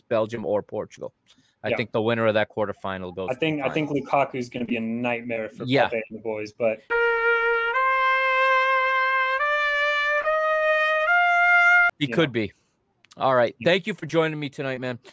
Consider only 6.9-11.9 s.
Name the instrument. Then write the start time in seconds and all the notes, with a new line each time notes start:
trumpet
6.90 A#4
7.73 C5
9.38 D5
10.23 D#5
11.06 F5